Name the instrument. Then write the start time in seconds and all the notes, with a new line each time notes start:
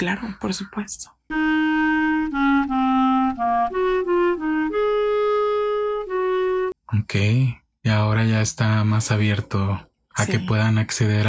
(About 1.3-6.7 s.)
clarinet
1.30 D#4
2.31 C#4
2.67 C4
3.35 A#3
3.70 F#4
4.04 F4
4.37 D#4
4.70 G#4
6.06 F#4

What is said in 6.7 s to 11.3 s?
Ok. Y ahora ya está más abierto a Sí. que puedan acceder